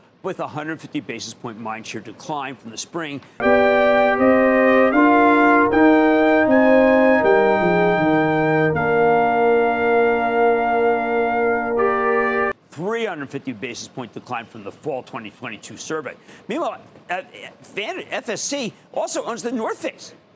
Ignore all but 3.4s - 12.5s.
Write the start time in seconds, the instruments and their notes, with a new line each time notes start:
3.40 tuba B3, trombone G4, horn D5, trumpet G5
4.18 tuba C4, horn C5, trumpet D#5
4.91 tuba D4, trombone F4, horn A#4, trumpet F5
5.71 tuba D#4, trombone D#4, trumpet G5
6.46 tuba C4, horn C5, trumpet G#5
7.19 tuba G3, horn A#4, trumpet G5
7.60 tuba F3, horn G#4
7.96 tuba D#3, horn A#4
8.73 tuba A#3, trombone D4, trumpet F5
11.76 trombone G4, trumpet D5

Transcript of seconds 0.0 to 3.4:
With 150 basis point mindshare decline from the spring,